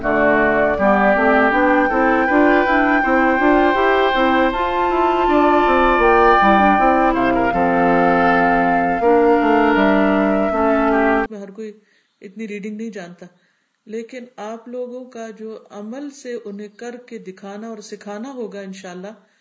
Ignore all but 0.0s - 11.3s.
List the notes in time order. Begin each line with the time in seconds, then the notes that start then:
0.00 D3 A3 F#4 D5
0.78 G3 B3 G4
1.15 A3 C4
1.50 B3 D4 G5
1.89 C4 E4 A4
2.26 D4 F4 B4
2.65 D4 E4
3.02 C4 E4 C5
3.38 D4 F4
3.74 E4 G4
4.14 C4 E4
4.51 F4 A5
4.90 E4
5.27 D4 D5
5.66 C4
5.98 A#3 G5
6.41 G3 E4
6.59 D4
6.78 C4 E4
7.13 C3 C5 F5
7.34 A#4
7.51 F3 C4 A4
9.00 A#3 D4 A#4
9.41 A3
9.73 G3 E5
10.51 A3 C#4 A4
10.91 G4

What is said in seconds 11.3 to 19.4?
میں ہر کوئی اتنی ریڈنگ نہیں جانتا۔ لیکن آپ لوگوں کا جو عمل سے انہیں کر کے دکھانا اور سکھانا ہوگا انشاءاللہ،